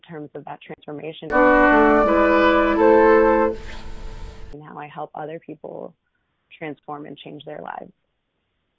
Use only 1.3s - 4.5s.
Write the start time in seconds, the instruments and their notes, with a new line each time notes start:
1.30 bassoon B3, clarinet D4, oboe F#4, flute D5
1.70 bassoon A3
2.03 bassoon G#3, clarinet E4, oboe B4
2.76 bassoon A3, oboe A4, flute C5